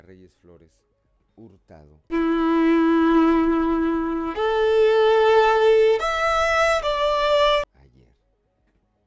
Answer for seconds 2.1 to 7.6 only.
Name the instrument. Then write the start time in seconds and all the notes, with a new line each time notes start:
violin
2.10 E4
4.35 A4
5.99 E5
6.82 D5